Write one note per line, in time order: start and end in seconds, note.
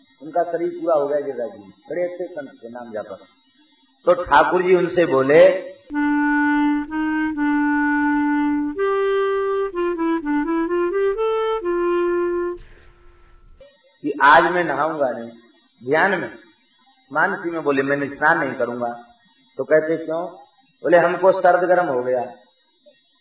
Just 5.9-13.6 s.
5.90 6.85 D4
6.87 7.33 D#4
7.33 8.75 D4
8.75 9.70 G4
9.72 9.95 F4
9.95 10.19 E4
10.22 10.44 D4
10.44 10.67 E4
10.67 10.91 F4
10.91 11.14 G4
11.14 11.61 A4
11.61 12.56 F4